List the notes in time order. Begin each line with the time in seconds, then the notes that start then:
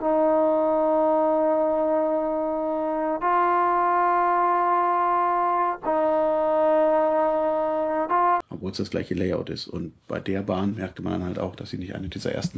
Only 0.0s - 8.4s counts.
0.00 D#4
3.21 F4
5.85 D#4
8.09 F4